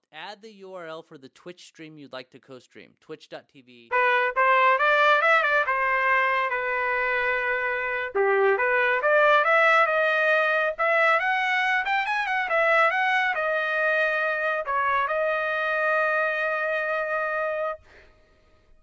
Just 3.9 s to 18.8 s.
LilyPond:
\new Staff \with { instrumentName = "trumpet" } { \time 4/4 \tempo 4 = 138 b'4 c''4 d''4 e''8 d''8 | c''2 b'2~ | b'4.~ b'16 g'4 b'4 d''16~ | d''8. e''4 dis''2 e''16~ |
e''8. fis''4. g''8 gis''8 fis''8 e''16~ | e''8. fis''4 dis''2~ dis''16~ | dis''8. cis''4 dis''2~ dis''16~ | dis''1 | }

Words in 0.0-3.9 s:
Add the URL for the Twitch stream you'd like to co stream twitch.tv.